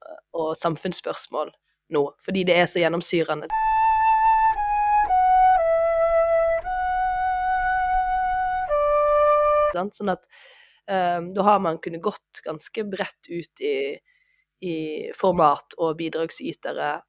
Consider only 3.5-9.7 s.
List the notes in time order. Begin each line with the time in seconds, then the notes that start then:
3.50 A5
4.55 G#5
5.07 F#5
5.57 E5
6.63 F#5
8.68 D5